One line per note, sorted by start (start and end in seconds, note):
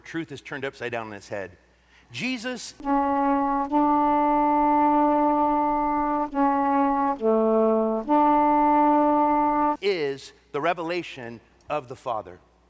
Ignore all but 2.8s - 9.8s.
2.80 3.67 C#4
3.67 6.28 D4
6.28 7.15 C#4
7.16 8.03 A3
8.04 9.76 D4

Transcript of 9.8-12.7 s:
is the revelation of the Father.